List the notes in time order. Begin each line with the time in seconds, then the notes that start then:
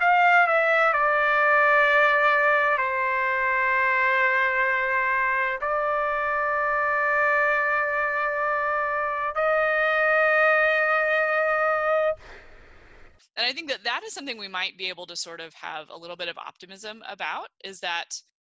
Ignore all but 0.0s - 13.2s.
0.00 F5
0.47 E5
0.93 D5
2.78 C5
5.61 D5
9.35 D#5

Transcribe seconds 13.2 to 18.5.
And I think that that is something we might be able to sort of have a little bit of optimism about is that